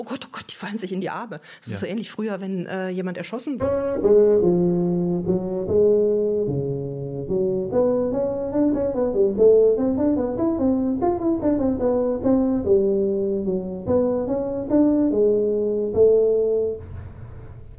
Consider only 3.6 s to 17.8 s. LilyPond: \new Staff \with { instrumentName = "tuba" } { \time 4/4 \tempo 4 = 146 cis'4 gis4 f2 | fis4 gis2 cis4~ | cis4 fis4 b4 cis'4 | d'8 cis'8 b8 g8 a4 c'8 d'8 |
b8 e'8 c'4 f'8 e'8 d'8 c'8 | b4 c'4 g2 | fis4 b4 cis'4 d'4 | gis2 a2 | }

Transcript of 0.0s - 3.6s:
oh Gott, oh Gott, die fallen sich in die Arme. Das ja. ist so ähnlich früher, wenn äh, jemand erschossen